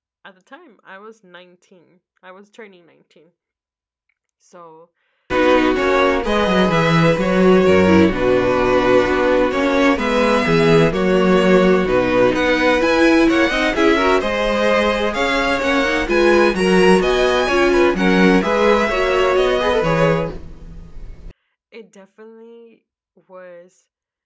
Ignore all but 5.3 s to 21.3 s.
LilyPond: <<
  \new Staff \with { instrumentName = "violin" } { \time 4/4 \tempo 4 = 128 b'4 cis''4 dis''4 e''4 | cis''2 b'2~ | b'4 cis''4 e''2 | cis''2 b'4 fis''4 |
gis''4 fis''4 e''4 dis''4~ | dis''4 f''4 fis''4 gis''4 | ais''4 gis''2 fis''4 | e''2 dis''4 cis''4 | }
  \new Staff \with { instrumentName = "violin" } { \time 4/4 fis'2 b'2~ | b'4 ais'4 fis'2~ | fis'2 b'4 gis'4 | fis'2. b'4~ |
b'4 cis''8 dis''8 gis'8 ais'8 c''4~ | c''4 cis''2 b'4 | ais'4 dis''4 cis''8 b'8 ais'4 | b'4 cis''4. b'4. | }
  \new Staff \with { instrumentName = "viola" } { \time 4/4 dis'4 cis'4 gis'2 | fis'4. e'8 d'2~ | d'4 cis'4 b2 | ais2 dis'2 |
e'4. dis'8 e'8 fis'8 gis'4~ | gis'2 cis'8 dis'8 f'4 | fis'2 f'4 cis'4 | gis'4 fis'4. gis'16 a'16 gis'4 | }
  \new Staff \with { instrumentName = "cello" } { \time 4/4 b4 ais4 gis8 fis8 e4 | fis4 fis,4 b,2 | b4 ais4 gis4 e4 | fis2 b,4 b4 |
e'4 ais8 c'8 cis'4 gis4~ | gis4 cis'4 ais4 gis4 | fis4 b4 cis'4 fis4 | gis4 ais4 b4 e4 | }
>>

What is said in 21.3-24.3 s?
it definitely was